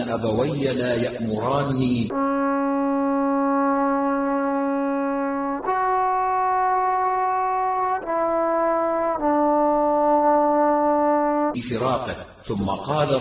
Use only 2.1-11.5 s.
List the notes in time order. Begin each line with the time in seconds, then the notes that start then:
2.10 C#4
5.66 F#4
8.02 E4
9.19 D4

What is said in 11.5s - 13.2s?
بفراقه. ثم قال